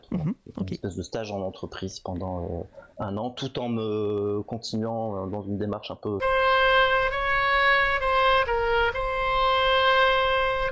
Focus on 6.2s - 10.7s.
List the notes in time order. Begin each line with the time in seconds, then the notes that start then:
6.20 C5
7.10 C#5
8.00 C5
8.46 A#4
8.94 C5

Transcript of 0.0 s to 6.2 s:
Mhm, une espèce de stage en entreprise pendant euh, un an tout en me continuant euh, dans une démarche un peu.